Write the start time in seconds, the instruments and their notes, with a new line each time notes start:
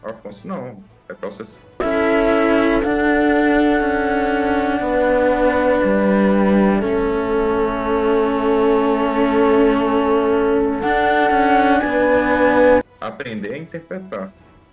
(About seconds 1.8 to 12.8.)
1.80 cello C#4 E4, horn A4, flute E5
2.83 cello D4, flute F#5
3.80 cello C#4
4.80 cello B3, horn B4
5.80 cello G3, flute E5
6.79 cello A3 C#4, horn A4
10.80 cello D4, flute F#5
11.30 cello C#4
11.79 cello B3, horn B4, flute G#5